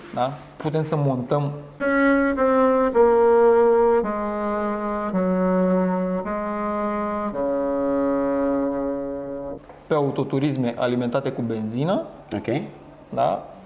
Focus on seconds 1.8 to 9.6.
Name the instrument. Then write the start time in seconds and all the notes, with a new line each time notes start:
bassoon
1.80 C#4
2.36 C4
2.93 A#3
4.02 G#3
5.12 F#3
6.24 G#3
7.32 C#3